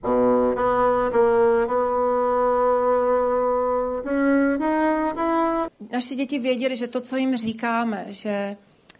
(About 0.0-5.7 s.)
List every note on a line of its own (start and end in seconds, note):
0.03 0.55 B2
0.55 1.11 B3
1.12 1.67 A#3
1.67 4.03 B3
4.04 4.59 C#4
4.59 5.14 D#4
5.15 5.68 E4